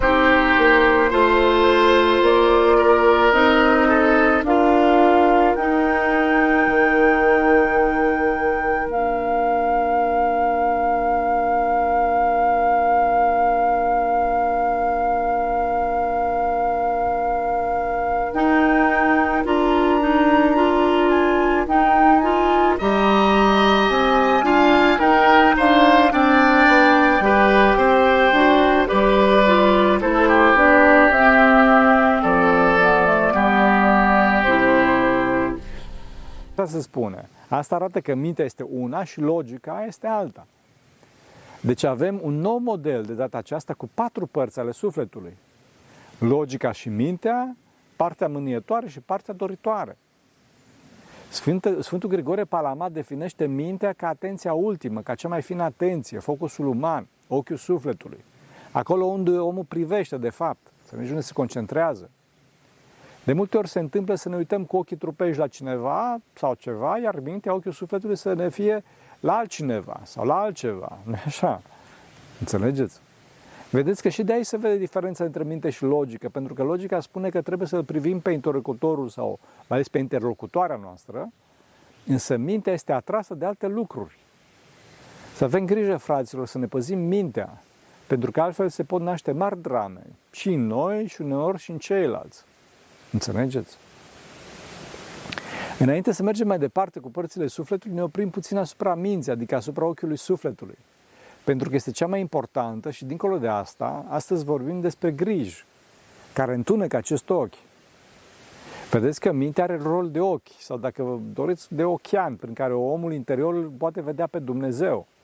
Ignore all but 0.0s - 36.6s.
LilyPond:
<<
  \new Staff \with { instrumentName = "flute" } { \time 4/4 \tempo 4 = 54 c''2 d''4 dis''4 | f''4 g''2. | f''1~ | f''1~ |
f''8 g''4 ais''4. gis''8 g''8 | gis''8 ais''4 gis''4 g''8 f''8 g''8~ | g''2 d''4 c''8 d''8 | e''4 d''2 c''4 | }
  \new Staff \with { instrumentName = "oboe" } { \time 4/4 g'4 c''4. ais'4 a'8 | ais'1~ | ais'1~ | ais'1~ |
ais'1~ | ais'8 dis''4. f''8 ais'8 c''8 d''8~ | d''8 b'8 c''4 b'4 a'16 g'8.~ | g'4 a'4 g'2 | }
  \new Staff \with { instrumentName = "clarinet" } { \time 4/4 dis'4 f'2 dis'4 | f'4 dis'2. | d'1~ | d'1~ |
d'8 dis'4 f'8 dis'8 f'4 dis'8 | f'8 g'4. f'8 dis'4 d'8~ | d'8 g'4 fis'8 g'8 f'8 e'8 d'8 | c'4. b16 a16 b4 e'4 | }
  \new Staff \with { instrumentName = "bassoon" } { \time 4/4 c'8 ais8 a4 ais4 c'4 | d'4 dis'4 dis2 | ais1~ | ais1~ |
ais8 dis'4 d'2 dis'8~ | dis'8 g4 c'8 d'8 dis'8 d'8 c'8 | b8 g8 c'8 d'8 g4 a8 b8 | c'4 f4 g4 c4 | }
>>